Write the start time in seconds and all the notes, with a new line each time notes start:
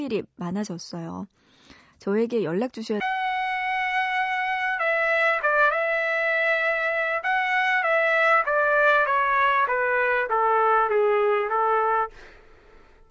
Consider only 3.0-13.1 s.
3.00 F#5
4.79 E5
5.42 D5
5.71 E5
7.23 F#5
7.83 E5
8.45 D5
9.06 C#5
9.67 B4
10.29 A4
10.89 G#4
11.49 A4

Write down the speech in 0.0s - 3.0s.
일이 많아졌어요. 저에게 연락 주셔야